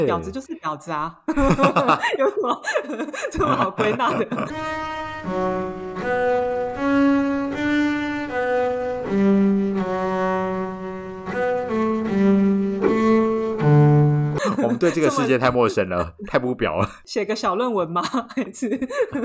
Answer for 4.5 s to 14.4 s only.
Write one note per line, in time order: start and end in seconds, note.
4.50 5.24 D#4
5.24 6.00 F#3
6.02 6.76 B3
6.76 7.52 C#4
7.54 8.29 D4
8.29 9.05 B3
9.08 9.79 G3
9.79 11.31 F#3
11.32 11.69 B3
11.69 12.07 A3
12.07 12.83 G3
12.87 13.61 A3
13.61 14.37 D3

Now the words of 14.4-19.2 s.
我们对这个世界太陌生了，太不表了。写个小论文吗？还是